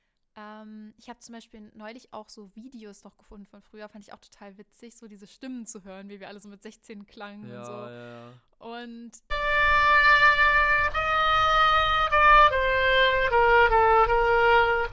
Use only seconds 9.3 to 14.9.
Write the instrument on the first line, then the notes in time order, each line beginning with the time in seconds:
oboe
9.30 D5
10.93 D#5
12.10 D5
12.50 C5
13.30 A#4
13.70 A4
14.07 A#4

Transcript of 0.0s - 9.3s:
Ähm, ich habe zum Beispiel neulich auch so Videos noch gefunden von früher, fand ich auch total witzig, so diese Stimmen zu hören, wie wir alle so mit 16 klangen Ja, und so. ja. Und